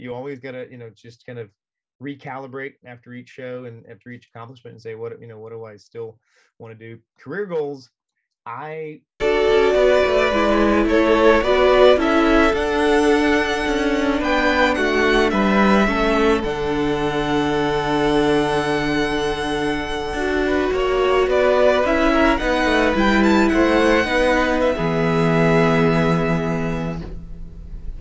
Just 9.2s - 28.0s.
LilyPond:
<<
  \new Staff \with { instrumentName = "violin" } { \time 4/4 \tempo 4 = 108 d''2. cis''4 | d''4 e''4 fis''2~ | fis''4 g''4 fis''4 e''4~ | e''4 fis''2.~ |
fis''1~ | fis''4.~ fis''16 d''4 e''4 fis''16~ | fis''8. g''8 a''8 fis''2 e''16~ | e''1 | }
  \new Staff \with { instrumentName = "violin" } { \time 4/4 a'4 b'2 a'4 | b'4 a'2.~ | a'4 b'4 fis'4 b'4 | a'1~ |
a'1~ | a'16 b'8 cis''4 b'4. ais'8 b'16~ | b'4.~ b'16 c''4 b'4~ b'16 | gis'1 | }
  \new Staff \with { instrumentName = "viola" } { \time 4/4 fis'2 e'2 | fis'4 e'4 d'2~ | d'1 | cis'4 d'2.~ |
d'2.~ d'8. fis'16~ | fis'2~ fis'8. e'4 dis'16~ | dis'8. e'2 dis'4~ dis'16 | b1 | }
  \new Staff \with { instrumentName = "cello" } { \time 4/4 d'8 cis'8 b8 a8 gis4 a4 | b4 cis'4 d'2 | cis'4 b4 a4 g4 | a4 d2.~ |
d2.~ d8. d'16~ | d'8. ais4 b4 cis'4 b16~ | b16 a8 g4 a4 b4~ b16 | e1 | }
>>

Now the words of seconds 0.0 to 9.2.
You always gotta, you know, just kind of recalibrate after each show and after each accomplishment and say, what, you know, what do I still want to do? Career goals. I